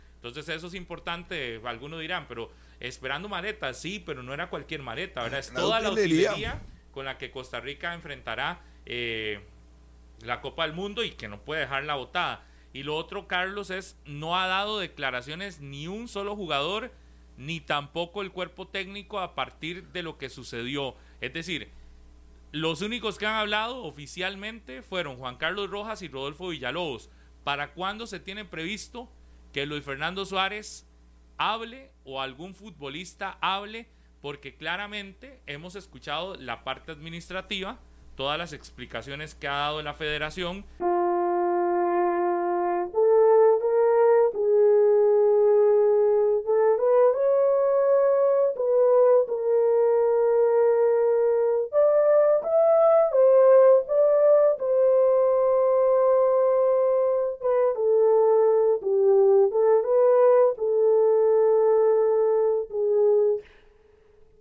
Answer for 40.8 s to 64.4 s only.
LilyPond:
\new Staff \with { instrumentName = "horn" } { \time 4/4 \tempo 4 = 85 f'2. a'4 | ais'4 gis'2. | a'8 b'8 cis''2 b'4 | ais'2.~ ais'8 d''8~ |
d''8 e''4 c''4 d''4 c''8~ | c''2.~ c''8 b'8 | a'4. g'4 a'8 b'4 | a'2. gis'4 | }